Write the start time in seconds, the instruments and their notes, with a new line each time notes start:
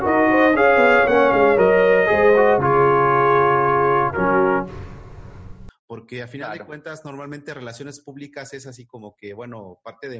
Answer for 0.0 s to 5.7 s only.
0.00 tuba D#4, trombone F#4, horn A#4, trumpet D#5
0.30 horn C5
0.53 tuba C#4, trombone G#4, horn C#5, trumpet F5
0.76 tuba B3
1.06 tuba A#3, trombone C#4, trumpet F#5
1.32 tuba G#3, trumpet F5
1.57 tuba F#3, trombone A#4, trumpet D#5
2.06 tuba G#3, trombone G#4, horn C5
2.36 trombone F#4
2.58 tuba C#3, trombone F4, horn G#4, trumpet C#5
4.12 tuba F#3, trombone C#4, horn F#4, trumpet A#4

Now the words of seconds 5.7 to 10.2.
Porque a final de cuentas, normalmente relaciones públicas es así como que, bueno, parte de